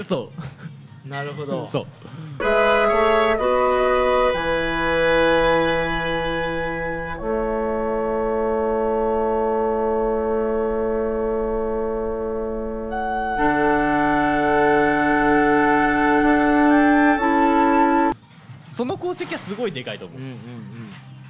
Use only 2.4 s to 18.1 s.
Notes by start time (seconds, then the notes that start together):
2.40 G#3 G#4 B4 E5
2.88 A3 C#5
3.37 B3 F#4 B4 D#5
4.33 E3 E4 G#5
7.17 A3 C#5 E5
12.89 F#5
13.37 D3 D4 A4
16.22 D4
16.70 G5
17.16 C#4 E4 A5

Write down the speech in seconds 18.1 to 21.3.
その功績はすごいでかいと思う。うんうんうん。